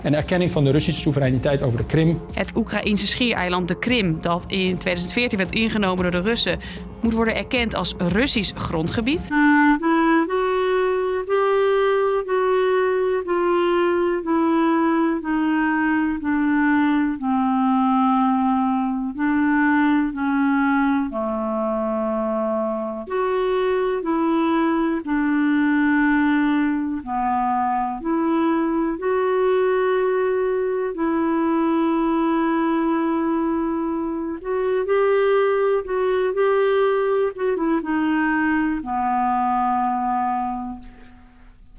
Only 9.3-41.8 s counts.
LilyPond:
\new Staff \with { instrumentName = "clarinet" } { \time 4/4 \tempo 4 = 61 d'8 e'8 fis'4 g'4 fis'4 | f'4 e'4 dis'4 d'4 | c'2 d'4 cis'4 | a2 fis'4 e'4 |
d'2 b4 e'4 | fis'2 e'2~ | e'4. fis'8 g'4 fis'8 g'8~ | g'8 fis'16 e'16 dis'4 b2 | }